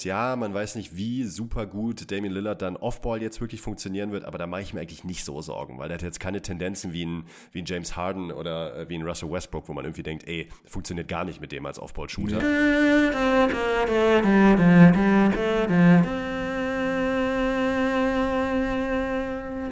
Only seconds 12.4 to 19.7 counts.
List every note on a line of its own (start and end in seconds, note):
12.40 13.13 D4
13.13 13.49 C4
13.52 13.87 A#3
13.87 14.23 A3
14.23 14.57 G3
14.57 14.94 F3
14.94 15.31 G3
15.35 15.68 A3
15.68 16.04 F3
16.04 19.69 C4